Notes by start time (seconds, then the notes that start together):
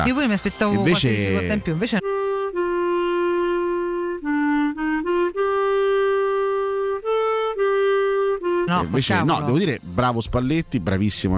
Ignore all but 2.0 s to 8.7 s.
2.00 G4
2.53 F4
4.21 D4
4.74 D#4
5.02 F4
5.34 G4
7.02 A4
7.55 G4
8.40 F4